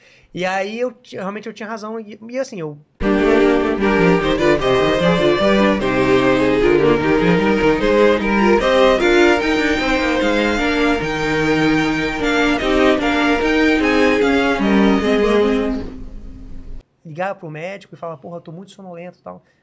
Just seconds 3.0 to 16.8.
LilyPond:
<<
  \new Staff \with { instrumentName = "violin" } { \time 4/4 \tempo 4 = 150 g'2 ais'4 c''8 d''8 | dis''4 d''2 c''4~ | c''4 ais'2. | c''4 ais'4 dis''4 f''4 |
g''2 f''2 | g''2. f''4 | dis''4 f''4 g''4 gis''4 | f''4 dis''2. | }
  \new Staff \with { instrumentName = "violin" } { \time 4/4 d'2 g'4. b'8 | c''2 b'4 g'4~ | g'8 gis'4 g'16 f'16 g'8 gis'8 ais'4 | gis'4 ais'4 c''4 ais'4~ |
ais'4 c''2 ais'4~ | ais'1 | g'4 ais'2 gis'4~ | gis'4 ais'4 gis'2 | }
  \new Staff \with { instrumentName = "viola" } { \time 4/4 ais2 d'4 dis'8 f'8 | g'4 gis'8 f'8 g'8 d'8 dis'4~ | dis'4 f'8 ais8 dis'2~ | dis'4. f'8 g'4 f'4 |
dis'2. d'4 | dis'2. d'4 | dis'4 d'4 dis'2 | cis'2 c'8 ais8 c'4 | }
  \new Staff \with { instrumentName = "cello" } { \time 4/4 g8 a8 ais8 a8 g8 f8 dis8 d8 | c8 dis8 f8 d8 g4 c4~ | c4 d4 dis8 f8 g8 dis8 | gis4 g4 c'4 d'4 |
dis'8 d'8 c'8 ais8 gis4 ais4 | dis2. ais4 | c'4 ais4 dis'4 c'4 | cis'4 g4 gis2 | }
>>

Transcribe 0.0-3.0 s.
E aí eu realmente eu tinha razão. E, e assim, eu